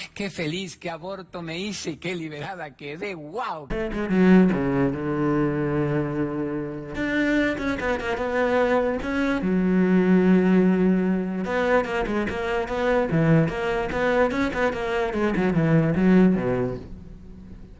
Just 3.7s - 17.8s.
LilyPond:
\new Staff \with { instrumentName = "cello" } { \time 4/4 \tempo 4 = 147 a8 gis8 fis4 cis4 d4~ | d1 | d'4. cis'8 b8 ais8 b4~ | b4 cis'4 fis2~ |
fis2. b4 | ais8 gis8 ais4 b4 e4 | ais4 b4 cis'8 b8 ais4 | gis8 fis8 e4 fis4 b,4 | }